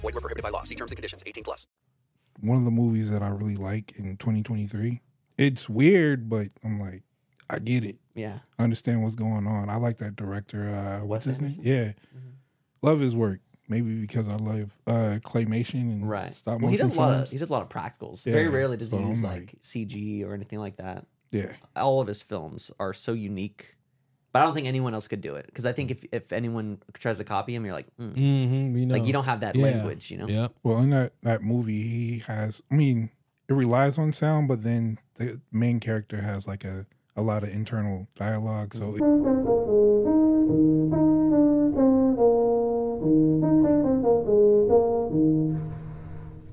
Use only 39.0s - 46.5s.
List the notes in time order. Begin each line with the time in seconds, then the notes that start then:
39.00 D4
39.23 C4
39.45 A#3
39.66 G#3
40.04 D#4
40.48 D#3
40.91 D#4
41.30 D4
41.75 C4
42.17 A#3
43.01 D#3
43.42 D#4
43.63 D4
43.83 C4
44.03 A#3
44.25 G#3
44.69 A#3
45.09 D#3